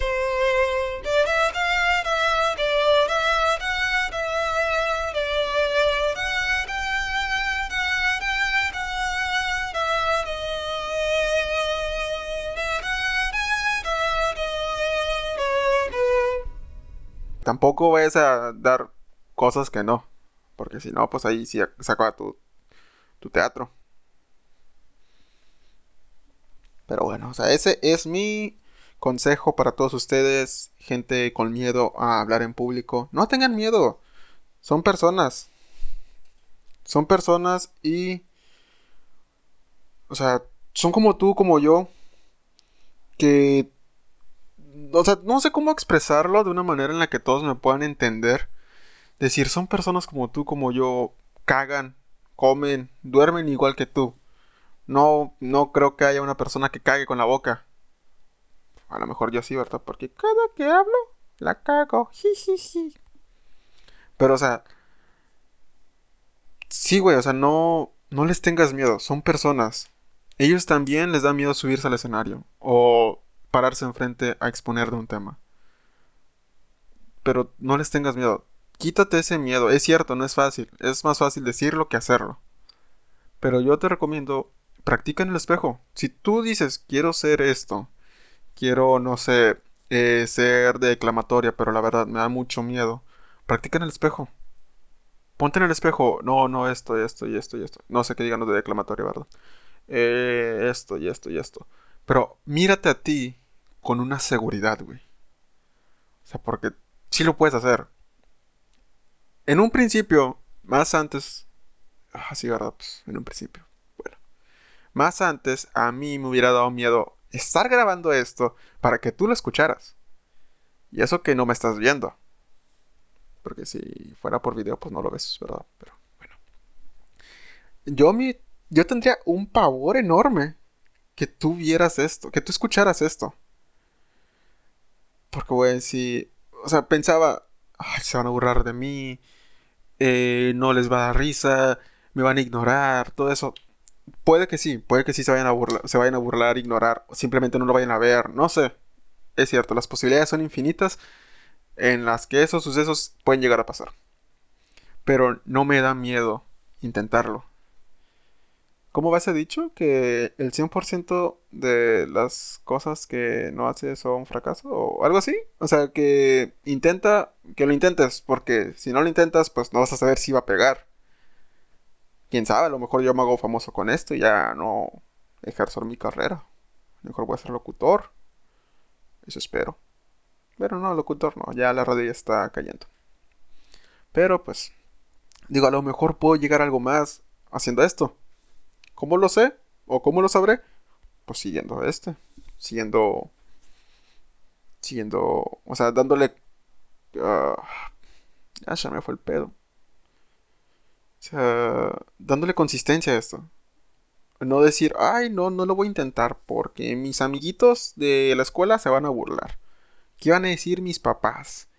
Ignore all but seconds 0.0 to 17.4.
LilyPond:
\new Staff \with { instrumentName = "violin" } { \time 4/4 \tempo 4 = 117 c''2 d''8 e''8 f''4 | e''4 d''4 e''4 fis''4 | e''2 d''2 | fis''4 g''2 fis''4 |
g''4 fis''2 e''4 | dis''1~ | dis''8 e''8 fis''4 gis''4 e''4 | dis''2 cis''4 b'4 | }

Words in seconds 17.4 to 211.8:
Tampoco vayas a dar cosas que no. Porque si no, pues ahí sí tu, tu teatro. Pero bueno, o sea, ese es mi consejo para todos ustedes, gente con miedo a hablar en público. No tengan miedo. Son personas. Son personas y... O sea, son como tú, como yo. Que... O sea, no sé cómo expresarlo de una manera en la que todos me puedan entender. Decir, son personas como tú, como yo. Cagan, comen, duermen igual que tú. No, no creo que haya una persona que cague con la boca. A lo mejor yo sí, ¿verdad? Porque cada que hablo, la cago. Pero, o sea. Sí, güey, o sea, no. No les tengas miedo. Son personas. Ellos también les da miedo subirse al escenario. O pararse enfrente a exponer de un tema. Pero no les tengas miedo. quítate ese miedo. Es cierto, no es fácil. Es más fácil decirlo que hacerlo. Pero yo te recomiendo, practica en el espejo. Si tú dices, quiero ser esto, quiero, no sé, eh, ser declamatoria, pero la verdad me da mucho miedo, practica en el espejo. Ponte en el espejo, no, no, esto, esto y esto y esto. No sé qué digan de declamatoria, ¿verdad? Eh, esto y esto y esto. Pero mírate a ti con una seguridad, güey. O sea, porque sí lo puedes hacer. En un principio, más antes. Ah, sí, ¿verdad? Pues en un principio. Más antes, a mí me hubiera dado miedo estar grabando esto para que tú lo escucharas. Y eso que no me estás viendo. Porque si fuera por video, pues no lo ves, ¿verdad? Pero bueno. Yo, mi, yo tendría un pavor enorme que tú vieras esto, que tú escucharas esto. Porque, güey, si. O sea, pensaba, se van a burlar de mí, eh, no les va a dar risa, me van a ignorar, todo eso. Puede que sí, puede que sí se vayan a burlar, se vayan a burlar, ignorar, simplemente no lo vayan a ver, no sé. Es cierto, las posibilidades son infinitas en las que esos sucesos pueden llegar a pasar. Pero no me da miedo intentarlo. ¿Cómo va ese dicho? Que el 100% de las cosas que no haces son fracaso o algo así. O sea, que intenta, que lo intentes, porque si no lo intentas, pues no vas a saber si va a pegar. Quién sabe, a lo mejor yo me hago famoso con esto y ya no ejerzo mi carrera. A lo mejor voy a ser locutor. Eso espero. Pero no, locutor no, ya la rodilla está cayendo. Pero pues, digo, a lo mejor puedo llegar a algo más haciendo esto. ¿Cómo lo sé? ¿O cómo lo sabré? Pues siguiendo este. Siguiendo. Siguiendo. O sea, dándole. Uh, ya me fue el pedo. Sea, dándole consistencia a esto. No decir, ay, no, no lo voy a intentar porque mis amiguitos de la escuela se van a burlar. ¿Qué van a decir mis papás?